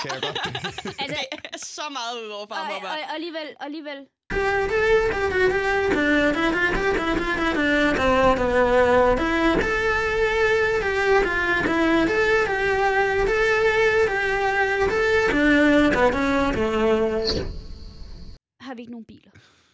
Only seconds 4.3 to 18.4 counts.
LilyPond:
\new Staff \with { instrumentName = "cello" } { \time 4/4 \tempo 4 = 147 g'4 a'4 g'8 fis'8 g'4 | d'4 e'8 f'8 g'8 e'8 f'8 e'8 | d'4 c'4 b2 | e'4 a'2. |
g'4 f'4 e'4 a'4 | g'2 a'2 | g'2 a'4 d'4~ | d'8 b8 cis'4 a2 | }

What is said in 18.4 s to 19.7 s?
har vi ikke nogen biler.